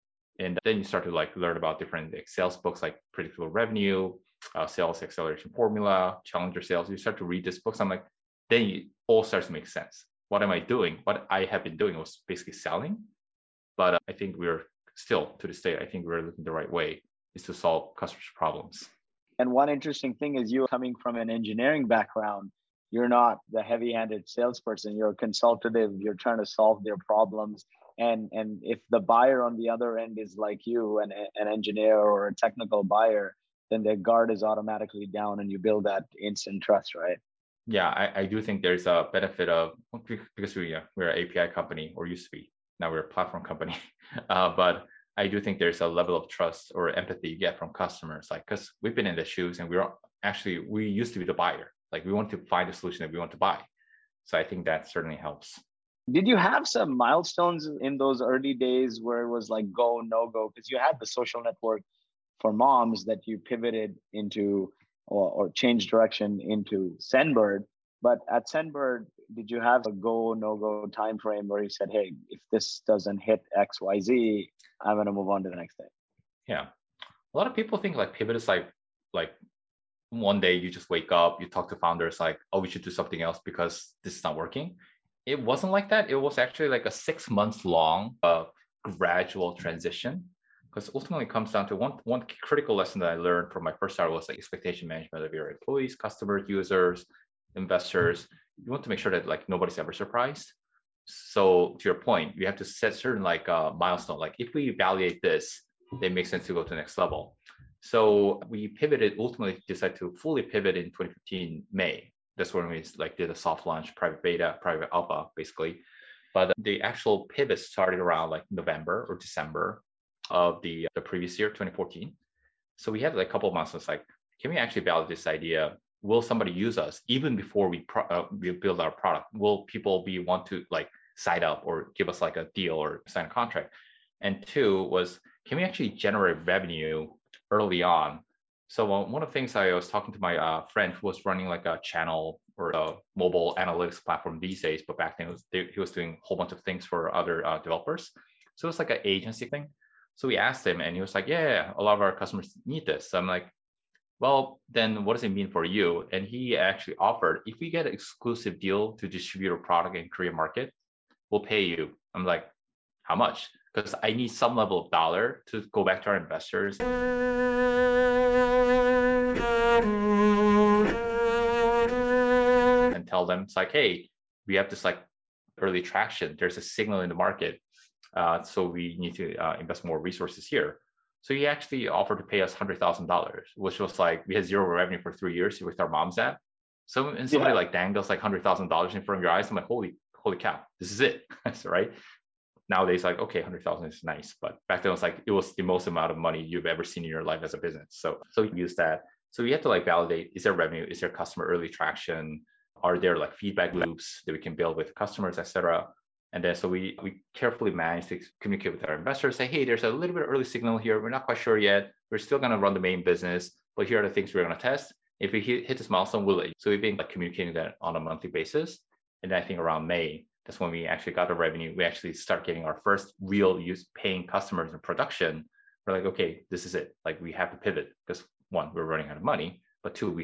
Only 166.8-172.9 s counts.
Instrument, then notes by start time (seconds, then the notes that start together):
cello
166.80 B3
169.38 A#3
169.83 G#3
170.90 A#3
171.89 B3